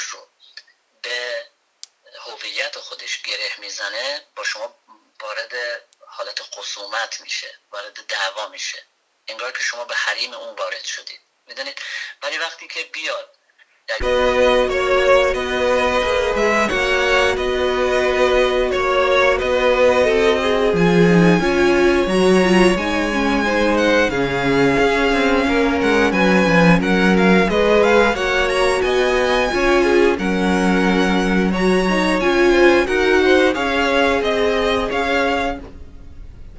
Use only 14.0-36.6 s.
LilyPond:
<<
  \new Staff \with { instrumentName = "violin" } { \time 4/4 \tempo 4 = 89 dis''4 cis''4 dis''4. e''8 | fis''4 dis''2 cis''4 | dis''2 gis''2 | ais''4 gis''4. fis''8 f''4~ |
f''4. fis''8 gis''4 fis''8 f''8 | dis''8 f''8 fis''8 ais''8 gis''2 | fis''2 ais''4 gis''4 | fis''4 f''4 dis''4 f''4 | }
  \new Staff \with { instrumentName = "violin" } { \time 4/4 b'4 cis''4 b'2 | cis''4 b'2 cis''4 | b'4 a'8 gis'4. cis''4~ | cis''2 c''4 gis'4~ |
gis'4 ais'4 b'4 ais'4 | b'4 cis''4 dis''4 cis''8 gis'8 | ais'2 cis''4. c''8 | ais'8 c''8 cis''4 dis''4 cis''4 | }
  \new Staff \with { instrumentName = "viola" } { \time 4/4 fis'2. gis'4 | fis'1~ | fis'2 f'8 dis'8 f'4 | fis'8 f'8 dis'8 cis'8 dis'4 cis'4~ |
cis'1 | gis'4 fis'2 f'4 | cis'2 fis'8 dis'8 f'4 | fis'4 gis'2. | }
  \new Staff \with { instrumentName = "cello" } { \time 4/4 b4 ais4 b4 ais8 gis8 | ais4 b2 ais4 | b4 c'4 f4 cis'4 | fis4 gis2 cis4 |
cis'8 c'8 ais8 gis8 fis8 f8 fis4 | gis4 ais4 b4 cis'4 | fis2. cis'4 | dis'4 cis'4 c'4 cis'4 | }
>>